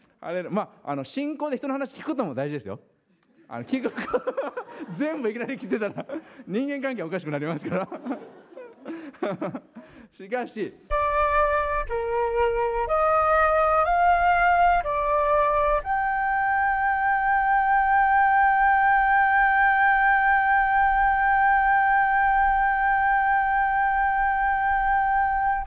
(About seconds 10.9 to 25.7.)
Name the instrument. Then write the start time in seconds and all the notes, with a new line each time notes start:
flute
10.90 D5
11.89 A#4
12.87 D#5
13.85 F5
14.83 D5
15.83 G5